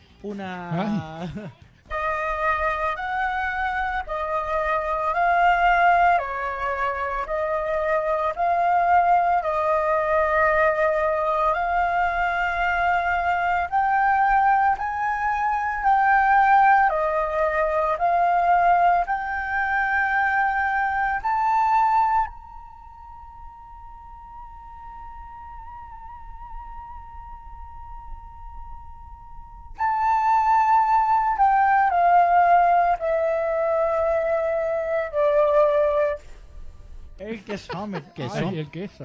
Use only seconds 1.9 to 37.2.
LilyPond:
\new Staff \with { instrumentName = "flute" } { \time 4/4 \tempo 4 = 56 dis''4 fis''4 dis''4 f''4 | cis''4 dis''4 f''4 dis''4~ | dis''4 f''2 g''4 | gis''4 g''4 dis''4 f''4 |
g''2 a''4 ais''4~ | ais''1~ | ais''2 a''4. g''8 | f''4 e''2 d''4 | }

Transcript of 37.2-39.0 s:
Sommer. Que Ay, son- el queso.